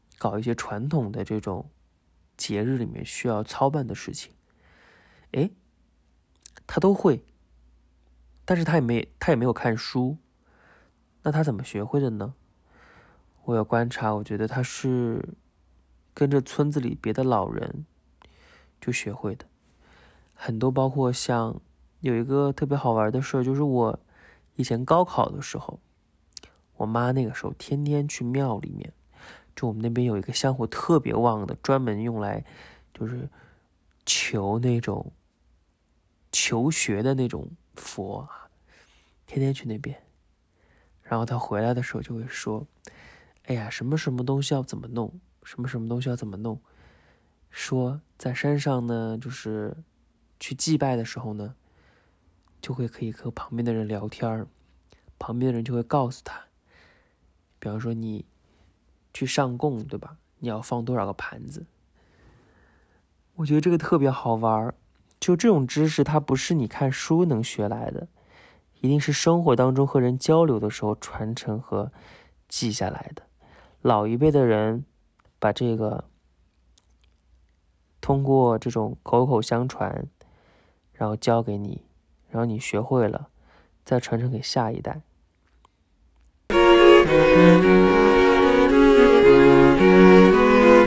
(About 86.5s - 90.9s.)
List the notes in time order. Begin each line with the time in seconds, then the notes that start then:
86.50 A#3 F4 A#4 C#5
86.78 G#4
87.04 D#3 D#4 F#4 B4
87.34 F3
87.59 F#3 C#4 A#4
87.90 G#3
88.16 A#3
88.43 B3
88.69 C#4 G#4
88.95 B3
89.09 A#3
89.22 C#3 C#4 F4
89.77 F#3 F#4 A#4
90.30 G#3 B3 B4
90.60 F4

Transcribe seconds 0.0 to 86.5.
搞一些传统的这种节日里面需要操办的事情，哎，他都会，但是他也没他也没有看书。那他怎么学会的呢？我要观察，我觉得他是跟着村子里别的老人就学会的。很多包括像有一个特别好玩的事儿，就是我以前高考的时候，我妈那个时候天天去庙里面，就我们那边有一个香火特别旺的，专门用来就是求那种求学的那种佛啊，天天去那边。然后他回来的时候就会说：“哎呀，什么什么东西要怎么弄？什么什么东西要怎么弄？说在山上呢，就是去祭拜的时候呢，就会可以和旁边的人聊天儿旁边的人就会告诉他，比方说你去上供，对吧？你要放多少个盘子？我觉得这个特别好玩儿就这种知识，它不是你看书能学来的。”一定是生活当中和人交流的时候传承和记下来的。老一辈的人把这个通过这种口口相传，然后教给你，然后你学会了，再传承给下一代。